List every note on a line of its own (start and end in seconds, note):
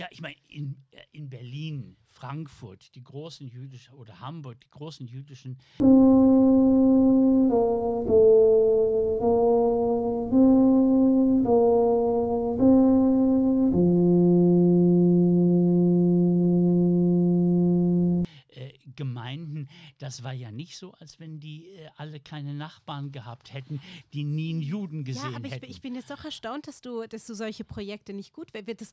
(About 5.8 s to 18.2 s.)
5.80 7.49 C4
7.49 8.05 A#3
8.07 9.20 A3
9.20 10.30 A#3
10.30 11.43 C4
11.44 12.57 A#3
12.59 13.72 C4
13.72 18.25 F3